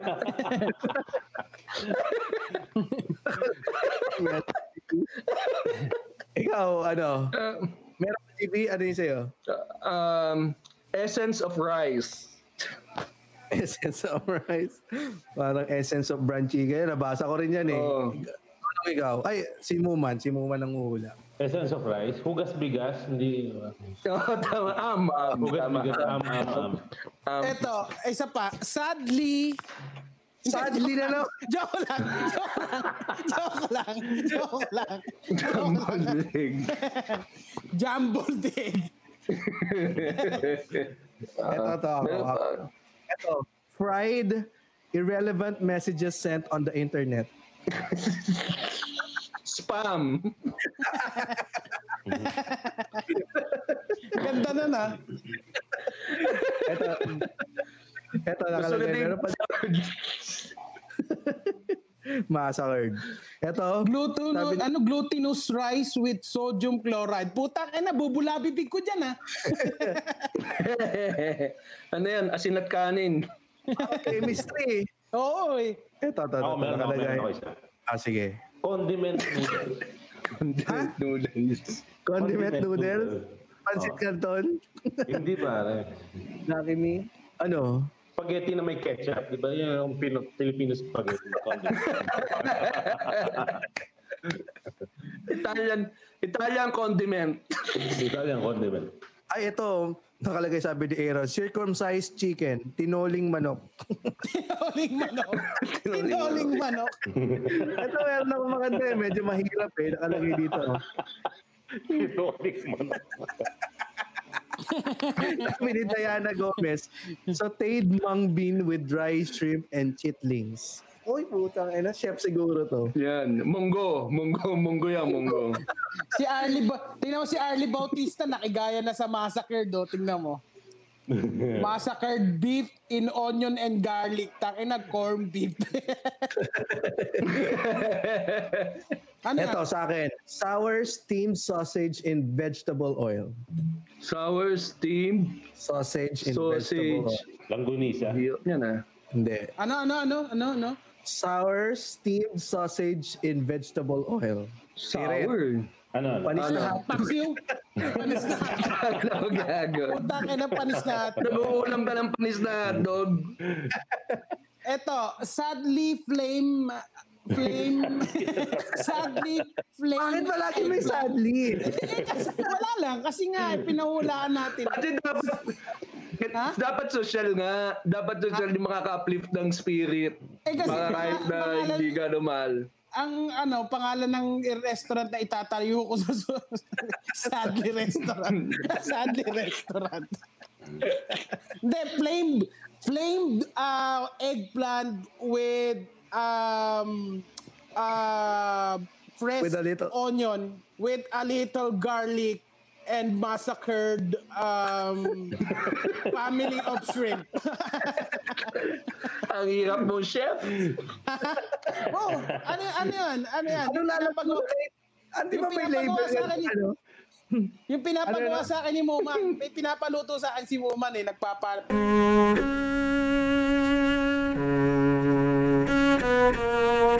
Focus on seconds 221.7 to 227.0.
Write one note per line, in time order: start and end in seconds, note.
221.70 222.36 G#3
222.38 224.36 C#4
224.36 225.67 C#3
225.67 226.00 C#4
226.00 226.33 B3
226.34 226.99 A#3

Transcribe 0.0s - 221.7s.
Ikaw, ano? Uh, Meron ka GB? Ano yung sa'yo? um, essence of rice. Essence of rice. Parang essence of brand chicken. Nabasa ko rin yan eh. Oo. Ano ikaw? Ay, si Muman. Si Muman ang uhula. Essence of rice. Hugas bigas. Hindi. Oh, tama. Am, am, Hugas tama. bigas. Am, am, am. Am. Eto, isa pa. Sadly, Sadly na lang. joke lang, joke lang, joke lang, joke lang. Jumbled egg. Jumbled egg. Ito, ito. Ako. Ito. Fried irrelevant messages sent on the internet. Spam. Ganda nun ah. Ito. Ito, nakalagay. Meron pa massacred. Ito. Glutinous, Sabi ano, glutinous rice with sodium chloride. Putang ina, bubula bibig ko dyan ah. ano yan? Asin at kanin. chemistry. Oo eh. Ito, ito, ito. Nakalagay. Ah, sige. Condiment noodles. Noodles. Condiment noodle? Pansit canton? Hindi pare. Lucky me? Ano? Spaghetti na may ketchup. Di ba yan yung Pino, Filipino spaghetti? Condiment. Italian, Italian condiment. Italian condiment. Ay, ito. Nakalagay sabi ni Aaron. Circumcised chicken. Tinoling manok. Tinoling manok. Tinoling manok. ito, meron ako maganda eh. Medyo mahirap eh. Nakalagay dito. Tinoling manok. Sabi ni Diana Gomez. Sauteed mung bean with dry shrimp and chitlings. Uy, putang ina. Chef siguro to. Yan. Munggo. Munggo. Munggo yan. Munggo. Si Arlie, ba- tingnan mo si Arlie Bautista, nakigaya na sa massacre do. Tingnan mo. Massacred beef in onion and garlic. Takin na corn beef. ano? Ito sa akin. Sour steamed sausage in vegetable oil. Sour steamed Sausage in vegetable sausage. oil. Langgunisa. Hirap yan ah. Hindi. Ano, ano, ano, ano, ano? Sour steamed sausage in vegetable oil. Sour. Ano? Ano? Panis Ano? na hot. Paksiw. Panis na. Ano gago? Takin na panis na. Nag-uulam ka ng panis na hotdog. Eto, sadly flame flame sadly flame Bakit palagi may sadly? Eh, kasi wala lang kasi nga eh, pinahulaan natin Kasi dapat Ha? dapat social nga. Dapat social yung makaka-uplift ng spirit. Eh, kasi Para kahit na pangalan- hindi ka normal. Ang ano pangalan ng restaurant na itatayo ko sa sadly restaurant sadly restaurant hindi flamed flamed uh, eggplant with um uh, fresh With a little- onion with a little garlic and massacred um, family of shrimp. Ang hirap mo, chef. oh, ano, ano yan? Ano yan? Anong lalapagawa? Ano di ba Yung may label sa yan? akin, Ano? Yung pinapagawa Ano, ano? sa akin ni Muman, may pinapaluto sa akin si Muman eh, nagpapalat